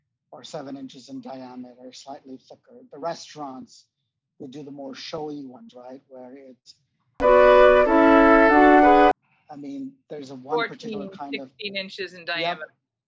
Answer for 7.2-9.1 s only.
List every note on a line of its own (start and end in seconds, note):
7.20 7.85 B3
7.20 7.85 F#4
7.20 7.85 B4
7.20 7.86 D5
7.85 8.49 C#4
7.85 8.50 E4
7.85 8.82 A4
7.85 8.48 E5
8.48 9.11 D4
8.48 8.82 F#4
8.48 9.11 F#5
8.82 9.11 G#4
8.82 9.11 B4